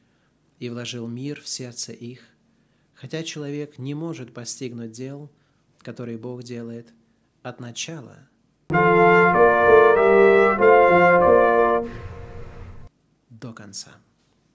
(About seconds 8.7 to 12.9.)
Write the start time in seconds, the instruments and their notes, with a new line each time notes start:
8.70 tuba F3, trombone F4, horn A4, trumpet F5
9.31 tuba A#3, horn A#4, trumpet D5
9.68 tuba A3
9.95 tuba G3, trombone G4, trumpet E5
10.57 tuba A3, trombone F4, horn C5, trumpet F5
10.88 tuba F3
11.20 tuba A#3, trumpet D5
11.54 horn A#4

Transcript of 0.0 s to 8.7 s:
и вложил мир в сердце их, Хотя человек не может постигнуть дел, которые Бог делает от начала